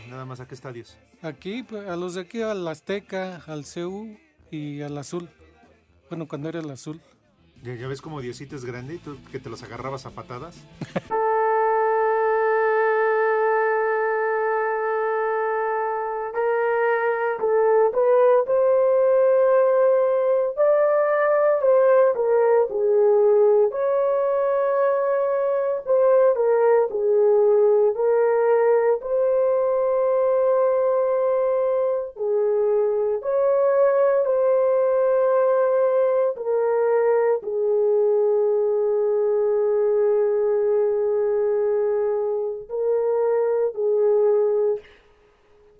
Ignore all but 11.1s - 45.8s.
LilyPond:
\new Staff \with { instrumentName = "horn" } { \time 4/4 \tempo 4 = 57 a'1~ | a'4 ais'4 a'8 b'8 c''4~ | c''4 d''4 c''8 ais'8 gis'4 | cis''2 c''8 ais'8 gis'4 |
ais'4 c''2. | gis'4 cis''4 c''2 | ais'4 gis'2.~ | gis'2 ais'4 gis'4 | }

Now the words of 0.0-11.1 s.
Nada más, ¿a qué estadios? Aquí, pues, a los de aquí, al Azteca, al CEU y al Azul. Bueno, cuando era el Azul. ¿Ya, ves como Diosito es grande y tú que te los agarrabas a patadas?